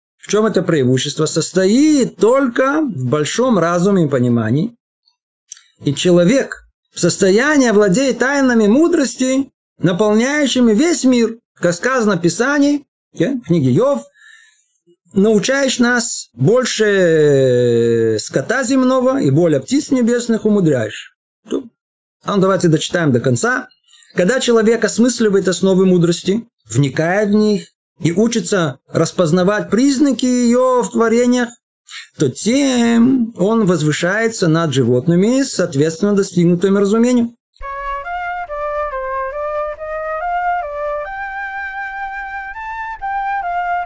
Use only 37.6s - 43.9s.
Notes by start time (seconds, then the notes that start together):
37.61 C#5
38.04 F5
38.48 D5
38.91 C5
39.31 D5
39.77 D#5
40.20 F5
40.62 D5
41.04 G5
42.54 A5
43.00 G5
43.42 F5